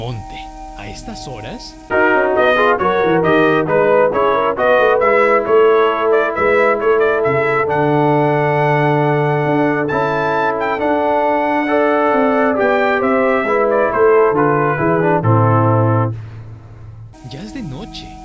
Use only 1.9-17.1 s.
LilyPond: <<
  \new Staff \with { instrumentName = "trumpet" } { \time 4/4 \tempo 4 = 135 ais'4 dis''4 cis''4 dis''4 | b'4 cis''4 dis''4 e''4 | cis''4. d''8 e''4 cis''8 d''8 | e''4 fis''2.~ |
fis''2 a''4. g''8 | fis''1 | g''4 e''4. d''8 c''4 | b'2 a'2 | }
  \new Staff \with { instrumentName = "horn" } { \time 4/4 fis'4. gis'8 ais'2 | b'4 gis'8 ais'8 b'2 | a'2 b'4 a'4~ | a'1~ |
a'1~ | a'2 d''2~ | d''4 c''4 b'4 a'4~ | a'4 gis'4 e'2 | }
  \new Staff \with { instrumentName = "trombone" } { \time 4/4 dis'4. f'8 fis'4 g'4 | dis'4 e'4 fis'4 e'4~ | e'1~ | e'4 d'2.~ |
d'2 e'2 | d'2 a'2 | g'2 e'2 | f'4 e'8 d'8 c'2 | }
  \new Staff \with { instrumentName = "tuba" } { \time 4/4 dis'8 cis'8 b4 fis8 e8 dis4 | gis4 cis'4 b8 a8 gis4 | a2 gis4 a4 | cis4 d2.~ |
d4 d'4 cis'2 | d'2. c'4 | b4 c'4 gis4 a4 | d4 e4 a,2 | }
>>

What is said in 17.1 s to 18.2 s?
ya es de noche.